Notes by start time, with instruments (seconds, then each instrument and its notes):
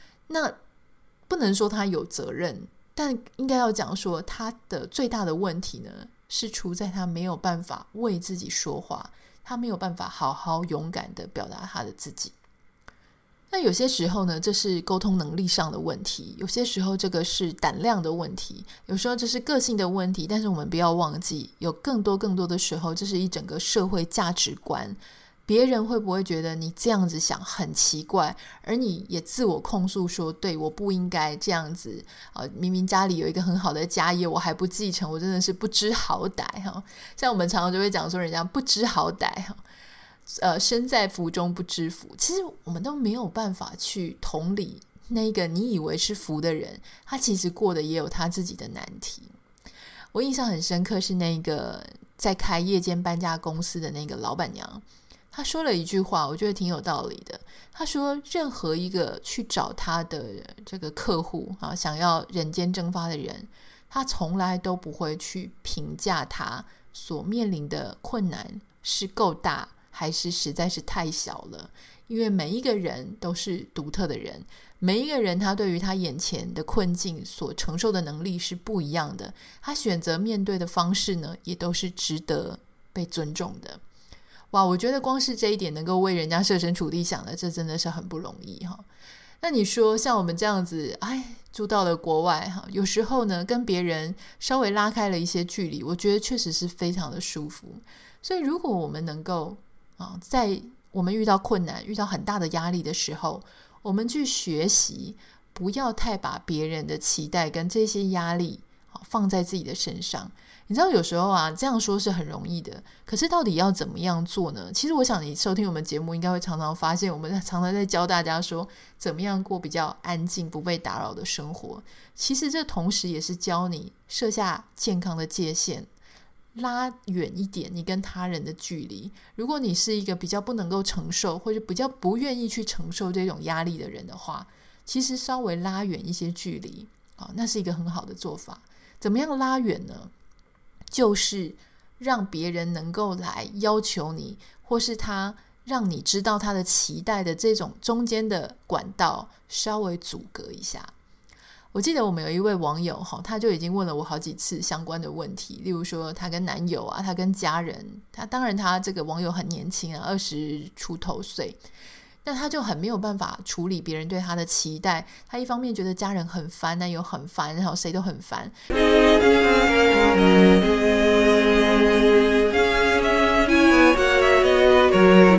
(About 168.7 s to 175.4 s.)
168.70 cello C4, viola D#4, violin G#4
168.76 violin D#5
169.20 viola C#4, cello C#4, violin F5
169.43 cello C4
169.67 cello A#3, violin A#4
169.92 cello G#3
170.14 cello F#3, violin D#5
170.60 cello G#3, viola C4, violin G#4
172.51 cello C#4, viola C#4, violin F5
173.03 violin E5
173.48 viola E4, violin C#5 G#5
173.70 cello B3
173.94 cello A#3, viola F#4, violin F#5
174.21 violin E5
174.42 cello B3, violin D#5
174.70 violin B4
174.91 cello F#3, violin A#4 C#5
175.29 viola E4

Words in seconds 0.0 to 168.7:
那不能说他有责任，但应该要讲说，他的最大的问题呢，是出在他没有办法为自己说话，他没有办法好好勇敢的表达他的自己。那有些时候呢，这是沟通能力上的问题；有些时候，这个是胆量的问题；有时候，这是个性的问题。但是我们不要忘记，有更多更多的时候，这是一整个社会价值观。别人会不会觉得你这样子想很奇怪？而你也自我控诉说：“对，我不应该这样子啊！明明家里有一个很好的家业，我还不继承，我真的是不知好歹哈！”像我们常常就会讲说，人家不知好歹哈，呃，身在福中不知福。其实我们都没有办法去同理那个你以为是福的人，他其实过得也有他自己的难题。我印象很深刻是那个在开夜间搬家公司的那个老板娘。她说了一句话，我觉得挺有道理的。她说：“任何一个去找他的这个客户啊，想要人间蒸发的人，他从来都不会去评价他所面临的困难是够大，还是实在是太小了。因为每一个人都是独特的人，每一个人他对于他眼前的困境所承受的能力是不一样的。他选择面对的方式呢，也都是值得被尊重的。”哇，我觉得光是这一点能够为人家设身处地想的，这真的是很不容易哈。那你说像我们这样子，哎，住到了国外哈，有时候呢跟别人稍微拉开了一些距离，我觉得确实是非常的舒服。所以如果我们能够啊，在我们遇到困难、遇到很大的压力的时候，我们去学习，不要太把别人的期待跟这些压力啊放在自己的身上。你知道有时候啊，这样说是很容易的，可是到底要怎么样做呢？其实我想你收听我们节目，应该会常常发现，我们常常在教大家说，怎么样过比较安静、不被打扰的生活。其实这同时也是教你设下健康的界限，拉远一点你跟他人的距离。如果你是一个比较不能够承受，或者比较不愿意去承受这种压力的人的话，其实稍微拉远一些距离啊，那是一个很好的做法。怎么样拉远呢？就是让别人能够来要求你，或是他让你知道他的期待的这种中间的管道稍微阻隔一下。我记得我们有一位网友哈，他就已经问了我好几次相关的问题，例如说他跟男友啊，他跟家人，他当然他这个网友很年轻啊，二十出头岁。那他就很没有办法处理别人对他的期待，他一方面觉得家人很烦，男友很烦，然后谁都很烦。